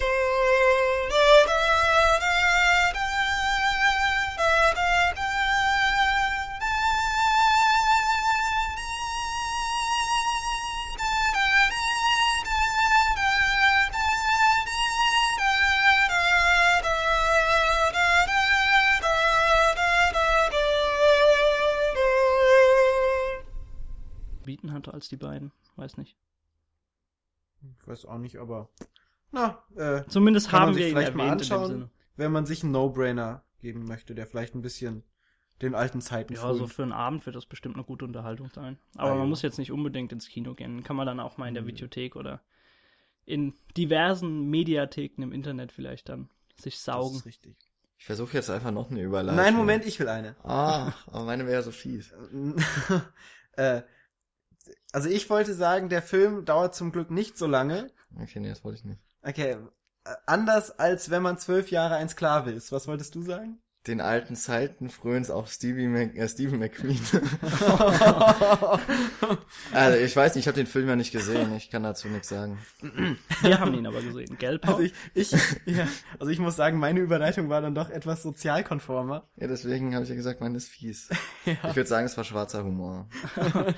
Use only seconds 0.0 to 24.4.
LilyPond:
\new Staff \with { instrumentName = "violin" } { \time 4/4 \tempo 4 = 82 c''4. d''8 e''4 f''4 | g''2 e''8 f''8 g''4~ | g''4 a''2. | ais''2. a''8 g''8 |
ais''4 a''4 g''4 a''4 | ais''4 g''4 f''4 e''4~ | e''8 f''8 g''4 e''4 f''8 e''8 | d''2 c''2 | }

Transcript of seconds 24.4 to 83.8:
bieten hatte als die beiden. Weiß nicht. Ich weiß auch nicht, aber na, äh, Zumindest haben wir ihn vielleicht mal erwähnt in dem. Sinne. Wenn man sich einen No-Brainer geben möchte, der vielleicht ein bisschen den alten Zeiten Ja, so frönt. für einen Abend wird das bestimmt eine gute Unterhaltung sein. Aber Ah, man ja. muss jetzt nicht unbedingt ins Kino gehen. Kann man dann auch mal in der Mhm. Videothek oder in diversen Mediatheken im Internet vielleicht dann sich Das saugen. ist richtig. Ich versuche jetzt einfach noch eine Überleitung. Nein, Moment, ich will eine. Ah, aber meine wäre so fies. äh, also ich wollte sagen, der Film dauert zum Glück nicht so lange. Okay, nee, das wollte ich nicht. Okay, anders als wenn man zwölf Jahre ein Sklave ist. Was wolltest du sagen? Den alten Zeiten fröhnt auch Stevie Mac, äh, Stephen McQueen. also ich weiß nicht, ich habe den Film ja nicht gesehen, ich kann dazu nichts sagen. Wir haben ihn aber gesehen, gell, Paul? Also ich, ich, ja, also ich muss sagen, meine Überleitung war dann doch etwas sozialkonformer. Ja, deswegen habe ich ja gesagt, meine ist fies. Ich würde sagen, es war schwarzer Humor.